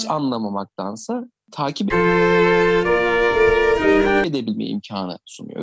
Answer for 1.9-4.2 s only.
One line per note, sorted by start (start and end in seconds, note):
1.90 2.85 F3
1.90 3.77 F4
1.90 2.84 A4
1.90 2.84 C5
2.84 3.32 A#3
2.84 4.24 A#4
2.84 3.78 D5
3.33 3.80 A3
3.77 4.24 G3
3.77 4.01 D#4
3.77 4.04 D#5
4.04 4.24 D4
4.04 4.24 G5